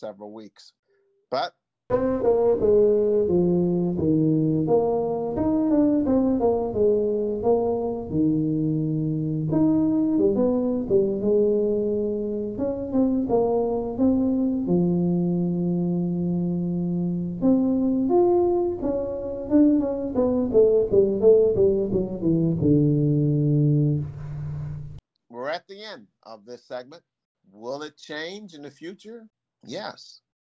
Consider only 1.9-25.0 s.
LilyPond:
\new Staff \with { instrumentName = "tuba" } { \time 4/4 \tempo 4 = 87 c'8 ais8 gis4 f4 dis4 | ais4 dis'8 d'8 c'8 ais8 gis4 | ais4 dis2 dis'4 | g16 b8. g8 gis2 cis'8 |
c'8 ais4 c'4 f4.~ | f2~ f8 c'4 f'8~ | f'8 cis'4 d'8 cis'8 b8 a8 g8 | a8 g8 fis8 e8 d2 | }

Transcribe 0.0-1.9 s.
several weeks. But